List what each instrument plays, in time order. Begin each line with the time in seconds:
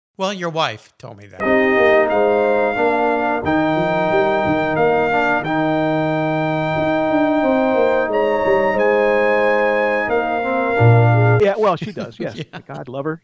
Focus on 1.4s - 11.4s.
1.40 tuba C4, trombone D#4, horn G4, trumpet D#5
1.77 tuba A#3
2.09 tuba G#3, horn C5, trumpet F5
2.75 tuba A#3, trombone D4, horn A#4
3.43 tuba D#3, trombone D#4, trumpet G5
3.75 tuba F3
4.10 tuba G3
4.45 tuba D#3
4.76 tuba A#3, trumpet F5
5.10 trombone D4
5.41 tuba D#3, trombone D#4, trumpet G5
6.77 tuba D#4
7.09 tuba D4
7.42 tuba C4, horn C5
7.74 tuba A#3
8.07 tuba G#3, horn C#5, trumpet A#5
8.45 tuba G3
8.73 tuba G#3, horn C5, trumpet G#5
10.08 tuba A#3, horn A#4, trumpet F5
10.42 trombone C4
10.74 tuba A#2, trombone D4
11.12 horn G#4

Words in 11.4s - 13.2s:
Yeah, well, she does. Yes, Yeah. God love her.